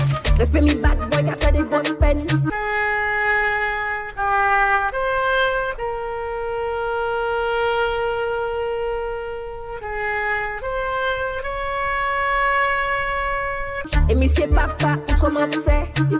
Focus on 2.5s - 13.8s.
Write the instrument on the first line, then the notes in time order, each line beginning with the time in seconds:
oboe
2.50 G#4
4.16 G4
4.92 C5
5.77 A#4
9.80 G#4
10.62 C5
11.42 C#5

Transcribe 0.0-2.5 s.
Respect me bad boy qui fait des grosses peines.